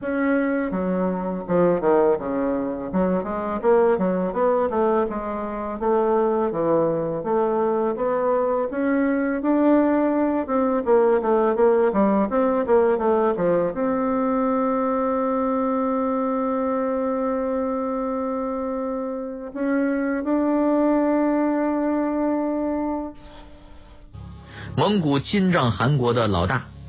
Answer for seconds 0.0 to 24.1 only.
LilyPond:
\new Staff \with { instrumentName = "bassoon" } { \time 4/4 \tempo 4 = 83 cis'4 fis4 f8 dis8 cis4 | fis8 gis8 ais8 fis8 b8 a8 gis4 | a4 e4 a4 b4 | cis'4 d'4. c'8 ais8 a8 |
ais8 g8 c'8 ais8 a8 f8 c'4~ | c'1~ | c'2. cis'4 | d'1 | }